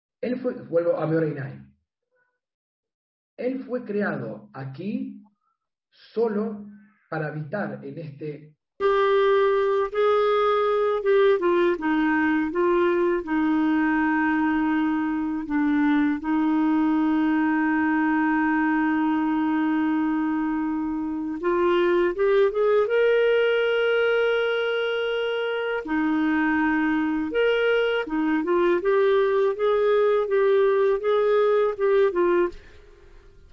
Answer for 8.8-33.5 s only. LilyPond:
\new Staff \with { instrumentName = "clarinet" } { \time 4/4 \tempo 4 = 81 g'4. gis'4. g'8 f'8 | dis'4 f'4 dis'2~ | dis'4 d'4 dis'2~ | dis'1~ |
dis'4 f'4 g'8 gis'8 ais'4~ | ais'2. dis'4~ | dis'4 ais'4 dis'8 f'8 g'4 | gis'4 g'4 gis'4 g'8 f'8 | }